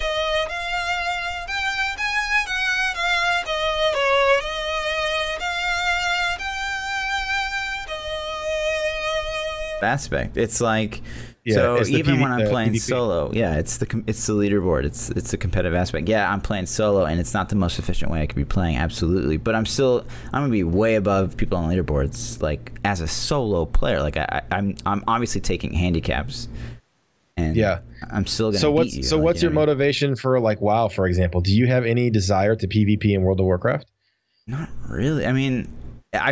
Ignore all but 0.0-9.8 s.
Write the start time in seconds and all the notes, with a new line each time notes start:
0.00 D#5
0.49 F5
1.47 G5
1.97 G#5
2.46 F#5
2.94 F5
3.46 D#5
3.93 C#5
4.40 D#5
5.39 F5
6.38 G5
7.87 D#5